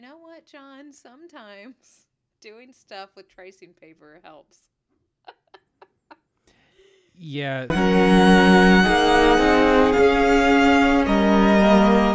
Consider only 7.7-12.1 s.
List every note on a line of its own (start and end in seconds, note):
7.70 8.85 F#3
7.70 8.83 C#4
7.70 8.82 A#4
7.70 9.92 F#5
8.82 9.38 A#3
8.82 9.93 D#4
8.82 11.05 G#4
9.38 9.93 C4
9.92 11.60 C#4
9.92 11.03 F5
9.98 11.06 C#4
11.06 12.14 G3
11.06 12.14 A#4
11.06 12.14 D#5
11.60 12.14 A#3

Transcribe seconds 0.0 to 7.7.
know what, John? Sometimes doing stuff with tracing paper helps. Yeah,